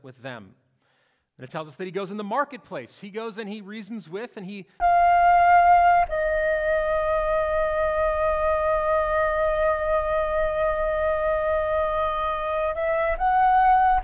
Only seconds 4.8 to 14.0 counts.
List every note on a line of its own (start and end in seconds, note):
4.80 6.05 F5
6.08 12.74 D#5
12.74 13.16 E5
13.17 14.00 F#5